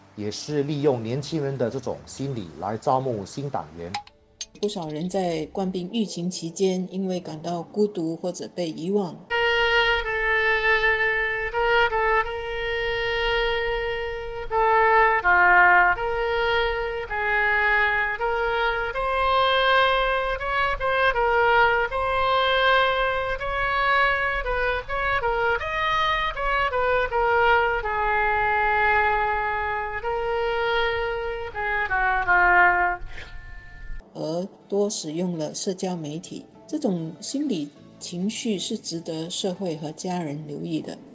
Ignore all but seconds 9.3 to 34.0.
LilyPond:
\new Staff \with { instrumentName = "oboe" } { \time 4/4 \tempo 4 = 81 ais'4 a'2 ais'8 a'8 | ais'2. a'4 | f'4 ais'4. gis'4. | ais'4 c''2 cis''8 c''8 |
ais'4 c''2 cis''4~ | cis''8 b'8 cis''8 ais'8 dis''4 cis''8 b'8 | ais'4 gis'2. | ais'2 gis'8 fis'8 f'4 | }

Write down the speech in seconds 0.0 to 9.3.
也是利用年轻人的这种心理来招募新党员。不少人在冠病疫情期间，因为感到孤独或者被遗忘，